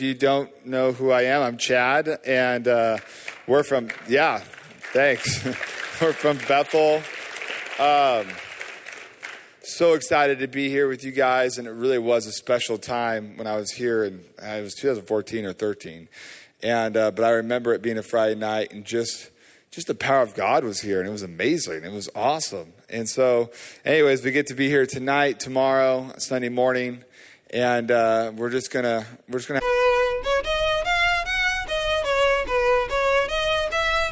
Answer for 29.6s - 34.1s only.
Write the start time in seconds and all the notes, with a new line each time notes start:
29.61 B4
30.23 C#5
30.44 D#5
30.84 F5
31.25 F#5
31.68 D#5
32.04 C#5
32.47 B4
32.89 C#5
33.28 D#5
33.71 E5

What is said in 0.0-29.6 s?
you don't know who I am, I'm Chad, and uh, we're from, yeah, thanks. we're from Bethel. Um, so excited to be here with you guys, and it really was a special time when I was here, and it was 2014 or 13. And uh, but I remember it being a Friday night, and just just the power of God was here, and it was amazing. It was awesome. And so, anyways, we get to be here tonight, tomorrow, Sunday morning, and uh, we're just gonna we're just gonna